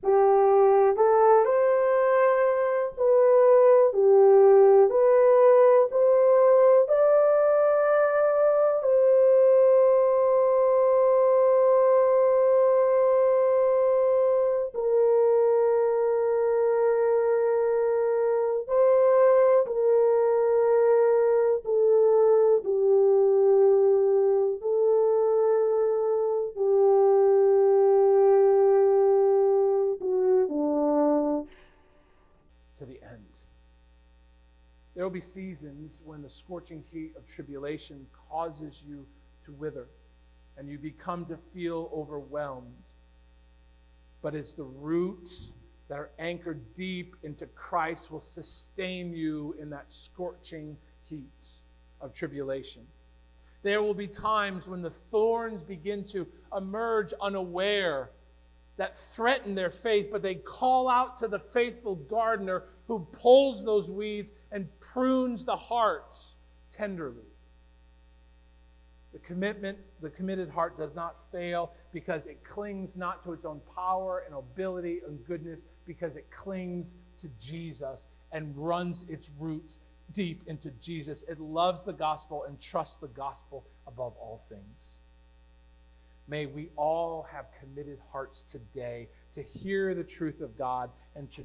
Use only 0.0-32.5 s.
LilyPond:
\new Staff \with { instrumentName = "horn" } { \time 4/4 \tempo 4 = 61 g'4 a'8 c''4. b'4 | g'4 b'4 c''4 d''4~ | d''4 c''2.~ | c''2. ais'4~ |
ais'2. c''4 | ais'2 a'4 g'4~ | g'4 a'2 g'4~ | g'2~ g'8 fis'8 d'4 | }